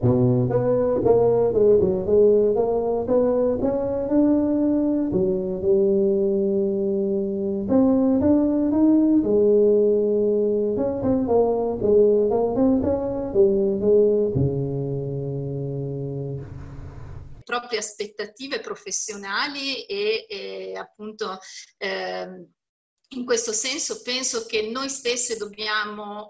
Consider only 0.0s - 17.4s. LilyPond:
\new Staff \with { instrumentName = "tuba" } { \time 4/4 \tempo 4 = 117 b,4 b4 ais4 gis8 fis8 | gis4 ais4 b4 cis'4 | d'2 fis4 g4~ | g2. c'4 |
d'4 dis'4 gis2~ | gis4 cis'8 c'8 ais4 gis4 | ais8 c'8 cis'4 g4 gis4 | cis1 | }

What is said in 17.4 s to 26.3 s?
proprie aspettative professionali e, e appunto eh, in questo senso penso che noi stesse dobbiamo